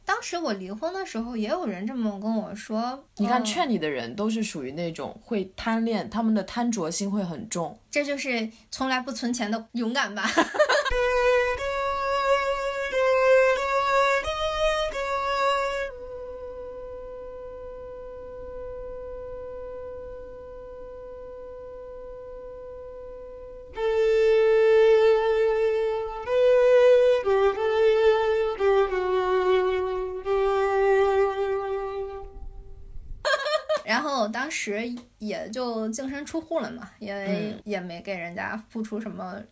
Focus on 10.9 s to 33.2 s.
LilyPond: \new Staff \with { instrumentName = "violin" } { \time 4/4 \tempo 4 = 90 b'4 cis''2 c''4 | cis''4 dis''4 cis''4. b'8~ | b'1~ | b'1~ |
b'2.~ b'16 a'8.~ | a'2. b'4~ | b'8 g'8 a'4. g'8 fis'4~ | fis'4 g'2. | }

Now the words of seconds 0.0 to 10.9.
当时我离婚的时候，也有人这么跟我说。你看，嗯劝你的人都是属于那种会贪恋，他们的贪着心会很重。这就是从来不存钱的勇敢吧。